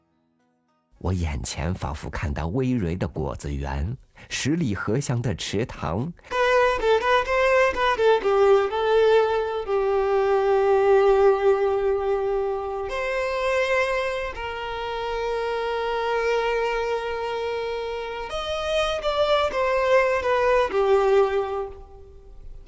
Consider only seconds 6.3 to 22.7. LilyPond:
\new Staff \with { instrumentName = "violin" } { \time 4/4 \tempo 4 = 125 b'4 a'8 b'8 c''4 b'8 a'8 | g'4 a'2 g'4~ | g'1~ | g'4.~ g'16 c''2~ c''16~ |
c''8. ais'2.~ ais'16~ | ais'1~ | ais'4 dis''4. d''4 c''8~ | c''4 b'4 g'2 | }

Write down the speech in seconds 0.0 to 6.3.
我眼前仿佛看到葳蕤的果子园，十里荷香的池塘，